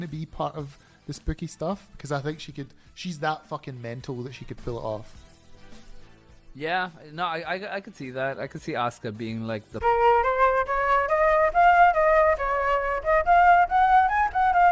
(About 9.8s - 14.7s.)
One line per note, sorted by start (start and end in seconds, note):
9.81 10.23 A#4
10.23 10.66 C5
10.66 11.08 C#5
11.08 11.51 D#5
11.53 11.93 F5
11.93 12.36 D#5
12.38 13.02 C#5
13.03 13.24 D#5
13.25 13.68 F5
13.68 14.08 F#5
14.08 14.29 G#5
14.33 14.53 F#5
14.53 14.72 F5